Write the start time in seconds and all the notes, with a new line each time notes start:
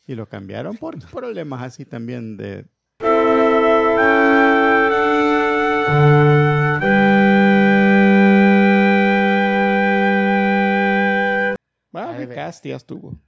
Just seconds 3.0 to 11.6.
3.00 C4 E4 A4 E5
3.96 C#4 G5
4.90 D4 F#5
5.87 D3
6.80 G3 B4 G5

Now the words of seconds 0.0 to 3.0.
Y lo cambiaron por problemas así también de.